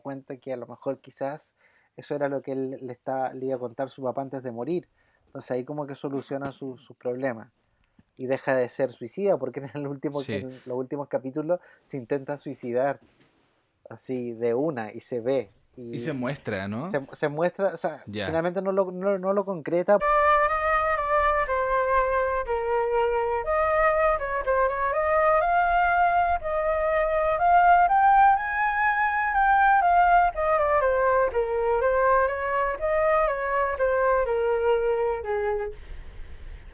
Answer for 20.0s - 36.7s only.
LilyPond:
\new Staff \with { instrumentName = "flute" } { \time 4/4 \tempo 4 = 122 d''4 dis''4 d''4 c''4~ | c''4 ais'2 dis''4~ | dis''8 cis''8 c''8 cis''8 dis''4 f''4~ | f''4 dis''2 f''4 |
g''4 gis''2 g''4 | f''4 dis''8 d''8 c''4 ais'4 | c''4 cis''4 dis''4 cis''4 | c''4 ais'2 gis'4 | }